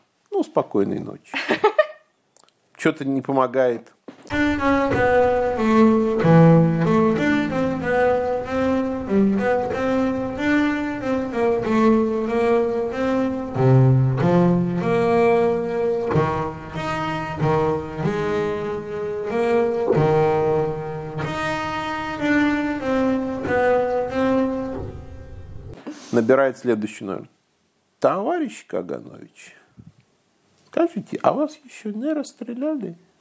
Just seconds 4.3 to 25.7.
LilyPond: \new Staff \with { instrumentName = "double bass" } { \time 4/4 \tempo 4 = 94 d'8 cis'8 b4 a4 e4 | a8 d'8 c'8 b4 c'4 g8 | b8 c'4 d'4 c'8 ais8 a8~ | a8 ais4 c'4 c4 f8~ |
f8 ais2 dis4 dis'8~ | dis'8 dis4 gis2 ais8~ | ais8 dis2 dis'4. | d'4 c'4 b4 c'4 | }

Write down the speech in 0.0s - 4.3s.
Ну, спокойной ночи. Что-то не помогает.